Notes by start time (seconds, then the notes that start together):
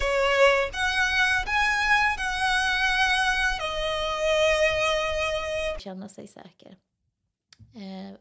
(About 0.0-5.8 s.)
0.00 C#5
0.73 F#5
1.46 G#5
2.17 F#5
3.59 D#5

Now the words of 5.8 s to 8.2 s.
känna sig säker. Eh,